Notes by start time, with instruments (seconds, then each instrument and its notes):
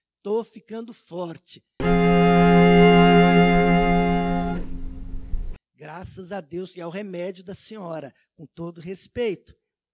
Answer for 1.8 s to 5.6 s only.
1.80 cello F3, viola C4, violin G#4 F5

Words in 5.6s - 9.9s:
Graças a Deus, e ao remédio da senhora, com todo respeito.